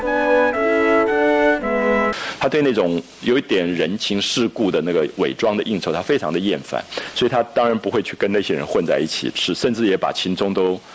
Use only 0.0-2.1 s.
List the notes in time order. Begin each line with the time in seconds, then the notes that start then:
0.00 B3 D4 B4 G#5
0.52 C#4 A4 E5
0.60 E4
1.06 D4 F#5
1.59 G#3 B3 B4 E5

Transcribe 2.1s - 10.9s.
他对那种有一点人情世故的那个伪装的应酬，他非常的厌烦，所以他当然不会去跟那些人混在一起吃，甚至也把秦钟都